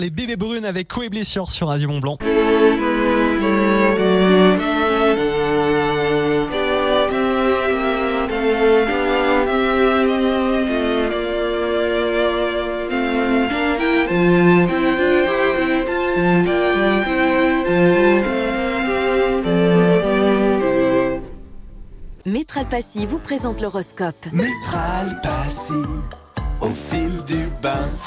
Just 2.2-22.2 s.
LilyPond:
<<
  \new Staff \with { instrumentName = "violin" } { \time 4/4 \tempo 4 = 101 a'4 b'4 cis''4 d''4 | e''4 fis''2~ fis''16 d''8.~ | d''16 e''2 f''4.~ f''16~ | f''16 e''4 dis''4.~ dis''16 d''4~ |
d''2 f''4. g''8 | a''4 g''2 a''4 | g''2 a''4 f''4~ | f''4 d''2 c''4 | }
  \new Staff \with { instrumentName = "violin" } { \time 4/4 e'2. fis'4 | a'2.~ a'16 g'8.~ | g'2~ g'16 a'4 g'8.~ | g'2~ g'16 f'4.~ f'16~ |
f'2. ais'4 | c''1 | d''4 c''2. | g'4 a'4 g'2 | }
  \new Staff \with { instrumentName = "viola" } { \time 4/4 cis'4 b4 a4. d'8~ | d'8 cis'8 d'2.~ | d'16 c'2. d'8.~ | d'16 c'2~ c'8. ais4~ |
ais2 c'4 d'8 e'8 | f'4 e'8 f'8 g'8 e'8 f'4~ | f'4 e'4 f'4 c'4~ | c'4. b16 a16 b4 e'4 | }
  \new Staff \with { instrumentName = "cello" } { \time 4/4 a4 gis4 g4 fis4 | a4 d2~ d16 b8.~ | b16 c'4 ais4 a4 b8.~ | b16 c'2 a8. ais4~ |
ais2 a4 ais4 | f4 c'8 d'8 e'8 c'8 f'8 f8 | ais8 g8 c'4 f8 g8 a8 ais8 | c'4 f4 g4 c4 | }
>>